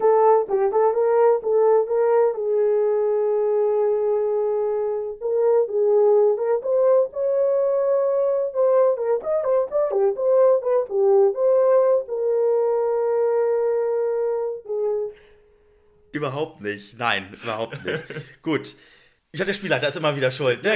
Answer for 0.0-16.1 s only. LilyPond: \new Staff \with { instrumentName = "horn" } { \time 4/4 \tempo 4 = 127 a'4 g'8 a'8 ais'4 a'4 | ais'4 gis'2.~ | gis'2. ais'4 | gis'4. ais'8 c''4 cis''4~ |
cis''2 c''4 ais'8 dis''8 | c''8 d''8 g'8 c''4 b'8 g'4 | c''4. ais'2~ ais'8~ | ais'2. gis'4 | }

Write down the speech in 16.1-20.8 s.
Überhaupt nicht. Nein, überhaupt nicht. Gut. Ich hatte der Spielleiter ist immer wieder schuld, ne?